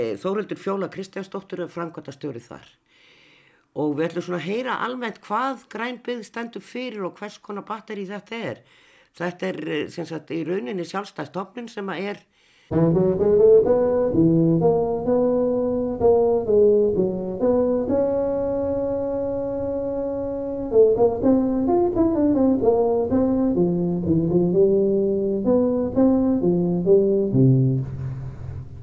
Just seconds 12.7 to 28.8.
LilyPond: \new Staff \with { instrumentName = "tuba" } { \time 4/4 \tempo 4 = 127 e8 fis8 gis8 a8 b4 e4 | ais4 b2 ais4 | gis4 fis4 b4 cis'4~ | cis'1~ |
cis'4 a8 ais8 c'4 f'8 e'8 | d'8 c'8 ais4 c'4 f4 | e8 f8 g2 b4 | c'4 f4 g4 c4 | }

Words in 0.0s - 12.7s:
Þórildur Fjóla Kristjánsdóttur og framkvæmta stjórið þar. Og við ætlum svona að heyra almennt hvað grænbyggð stendur fyrir og hvers konar batteri þetta er. Þetta er eh, sem sagt í rauninni sjálfstæðstofnun sem að er